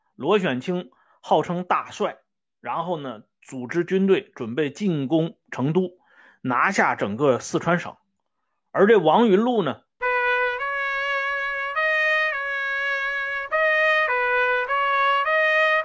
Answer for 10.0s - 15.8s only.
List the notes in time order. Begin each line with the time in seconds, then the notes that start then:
10.01 B4
10.58 C#5
11.75 D#5
12.32 C#5
13.51 D#5
14.08 B4
14.67 C#5
15.24 D#5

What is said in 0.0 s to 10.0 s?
罗选清号称大帅，然后呢，组织军队准备进攻成都，拿下整个四川省。而这王云禄呢，